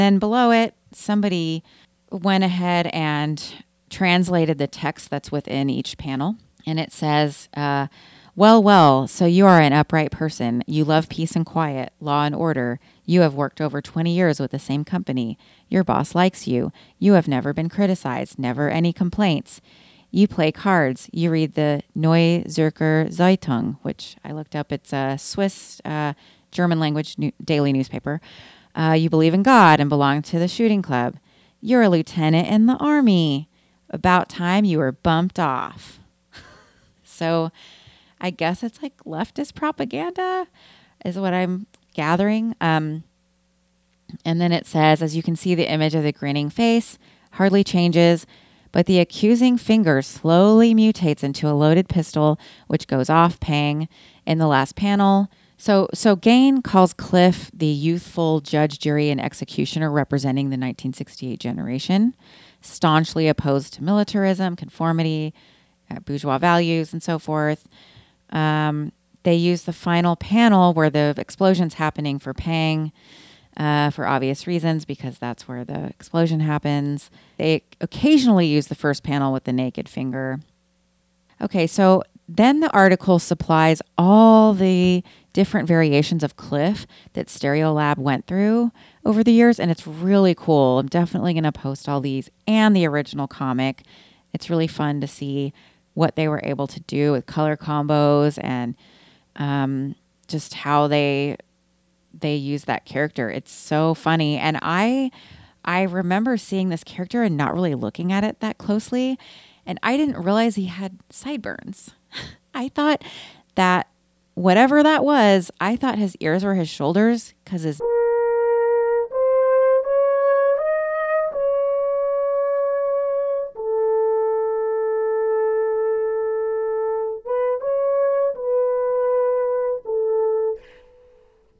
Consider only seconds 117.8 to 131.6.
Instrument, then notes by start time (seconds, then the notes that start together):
horn
117.80 A#4
119.11 C5
119.84 C#5
120.57 D#5
121.32 C#5
123.55 A4
127.24 B4
127.60 C#5
128.35 B4
129.85 A4